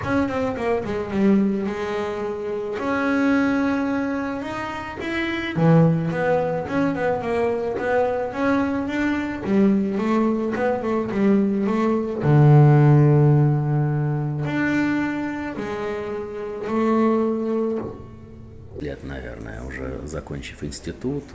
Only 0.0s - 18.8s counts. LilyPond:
\new Staff \with { instrumentName = "double bass" } { \time 4/4 \tempo 4 = 108 cis'8 c'8 ais8 gis8 g4 gis4~ | gis4 cis'2. | dis'4 e'4 e4 b4 | cis'8 b8 ais4 b4 cis'4 |
d'4 g4 a4 b8 a8 | g4 a4 d2~ | d2 d'2 | gis2 a2 | }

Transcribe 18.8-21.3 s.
лет, наверное, уже закончив институт,